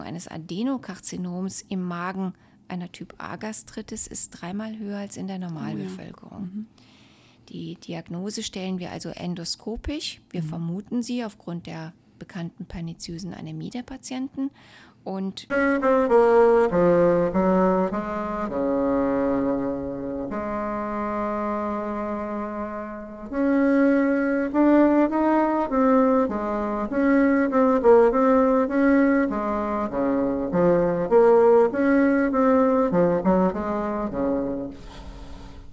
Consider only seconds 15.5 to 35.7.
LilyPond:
\new Staff \with { instrumentName = "bassoon" } { \time 4/4 \tempo 4 = 100 cis'8 c'8 ais4 f4 fis4 | gis4 cis2. | gis1~ | gis4 cis'2 d'4 |
dis'4 c'4 gis4 cis'4 | c'8 ais8 c'4 cis'4 gis4 | cis4 f4 ais4 cis'4 | c'4 f8 fis8 gis4 cis4 | }